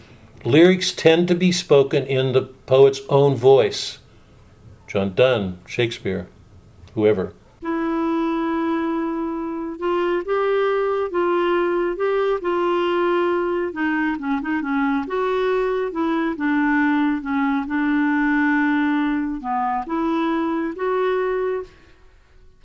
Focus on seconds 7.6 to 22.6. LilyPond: \new Staff \with { instrumentName = "clarinet" } { \time 4/4 \tempo 4 = 137 e'1~ | e'4 f'4 g'2 | f'2 g'4 f'4~ | f'2 dis'4 cis'8 dis'8 |
cis'4 fis'2 e'4 | d'2 cis'4 d'4~ | d'2. b4 | e'2 fis'2 | }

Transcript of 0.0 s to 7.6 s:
Lyrics tend to be spoken in the poet's own voice. John Donne, Shakespeare, whoever.